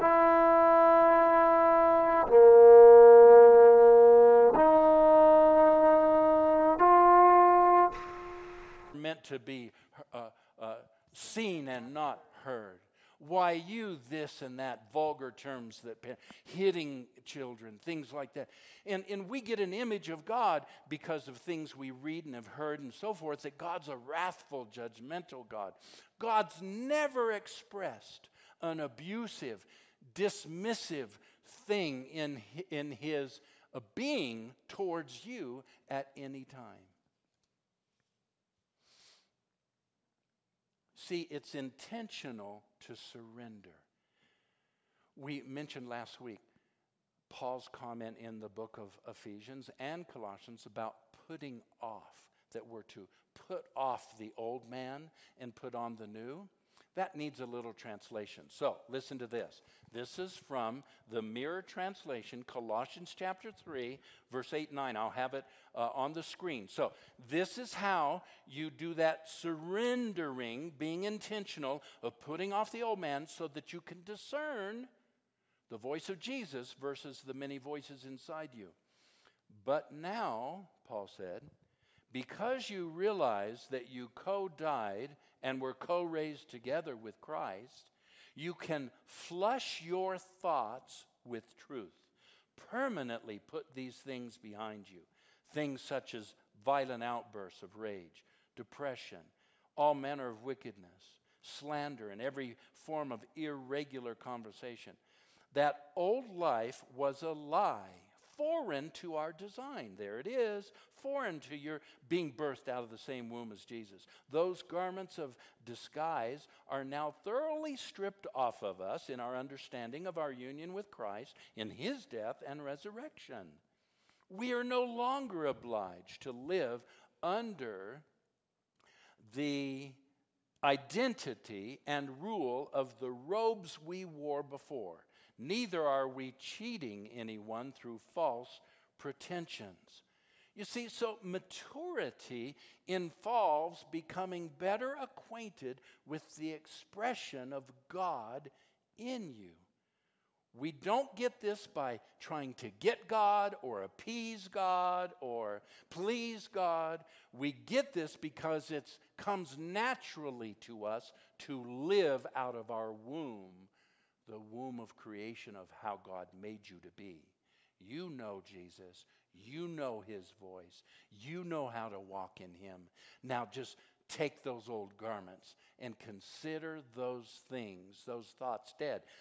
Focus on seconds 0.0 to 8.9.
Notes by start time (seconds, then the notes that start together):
0.00 E4
2.27 A#3
4.55 D#4
6.78 F4